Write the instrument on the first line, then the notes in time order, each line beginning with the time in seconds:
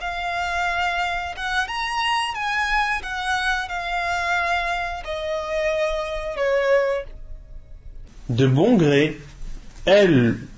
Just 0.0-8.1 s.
violin
0.00 F5
1.36 F#5
1.67 A#5
2.34 G#5
3.02 F#5
3.68 F5
5.04 D#5
6.36 C#5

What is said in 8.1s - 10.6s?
de bon gré, elle